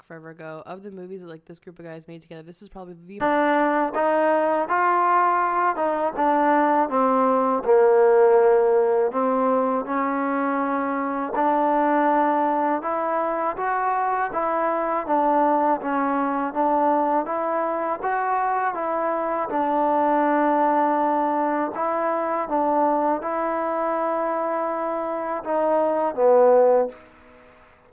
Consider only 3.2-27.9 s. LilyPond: \new Staff \with { instrumentName = "trombone" } { \time 4/4 \tempo 4 = 81 d'4 dis'4 f'4. dis'8 | d'4 c'4 ais2 | c'4 cis'2 d'4~ | d'4 e'4 fis'4 e'4 |
d'4 cis'4 d'4 e'4 | fis'4 e'4 d'2~ | d'4 e'4 d'4 e'4~ | e'2 dis'4 b4 | }